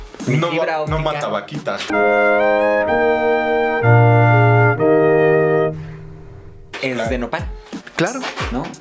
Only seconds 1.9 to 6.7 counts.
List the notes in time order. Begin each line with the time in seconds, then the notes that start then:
1.90 G#3 D#4 C5 F5
2.39 G5
2.60 G#5
2.87 A#3 A#4 G5
3.82 A#2 D4 F5
4.29 G#4
4.75 D#3 A#3 G4 D#5